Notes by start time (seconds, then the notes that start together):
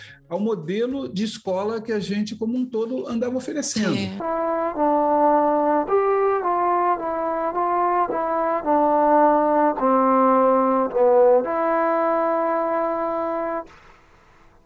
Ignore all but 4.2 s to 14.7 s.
4.20 E4
4.75 D4
5.88 G4
6.43 F4
6.98 E4
7.54 F4
8.10 E4
8.63 D4
9.79 C4
10.90 B3
11.44 E4